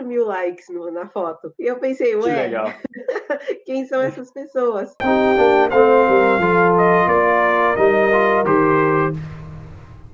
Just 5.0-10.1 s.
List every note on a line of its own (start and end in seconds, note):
5.00 5.37 C4
5.00 5.36 D#4
5.00 5.69 G4
5.00 5.68 G5
5.36 5.71 A#3
5.36 5.70 D4
5.69 6.06 A3
5.69 6.41 C4
5.69 6.03 C5
5.69 6.72 F5
6.07 6.38 G3
6.07 6.39 A#4
6.38 7.06 F3
6.38 7.77 F4
6.38 7.07 A4
6.77 7.08 D#5
7.06 7.74 A#3
7.06 9.12 A#4
7.06 7.76 D5
7.76 8.44 G3
7.76 8.11 D#4
7.76 8.44 D#5
8.12 8.45 F4
8.44 9.12 D#3
8.44 9.13 G4
8.44 9.14 C5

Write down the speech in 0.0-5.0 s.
mil likes no, na foto. E eu pensei, ué, quem são essas pessoas?